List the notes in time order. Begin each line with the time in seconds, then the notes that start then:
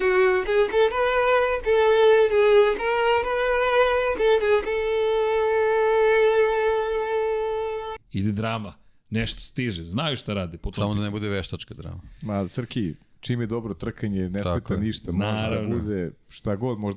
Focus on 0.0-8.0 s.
0.00 F#4
0.46 G#4
0.71 A4
0.90 B4
1.64 A4
2.30 G#4
2.78 A#4
3.23 B4
4.18 A4
4.40 G#4
4.64 A4